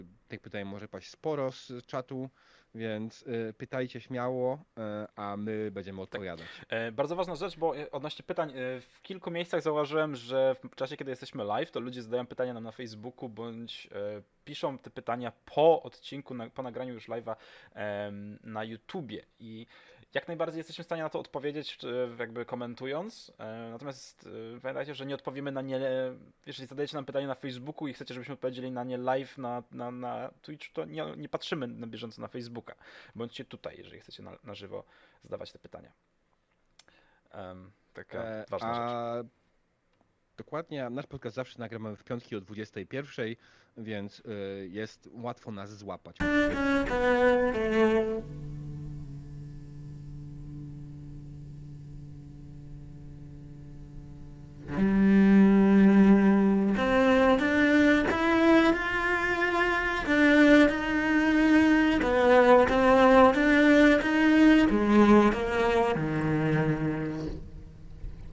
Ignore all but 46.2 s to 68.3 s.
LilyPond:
\new Staff \with { instrumentName = "cello" } { \time 4/4 \tempo 4 = 91 d'8 cis'8 b4 a4 d4~ | d1~ | d1~ | d4 g2. |
c'4 d'4 e'4 f'4~ | f'4 d'4 dis'2 | b4 c'4 d'4 dis'4 | gis4 ais4 dis2 | }